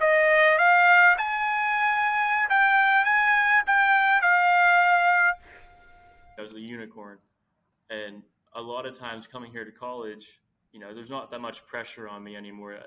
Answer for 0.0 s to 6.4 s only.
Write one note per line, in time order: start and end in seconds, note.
0.00 0.58 D#5
0.58 1.16 F5
1.18 2.49 G#5
2.49 3.04 G5
3.04 3.62 G#5
3.66 4.21 G5
4.21 5.38 F5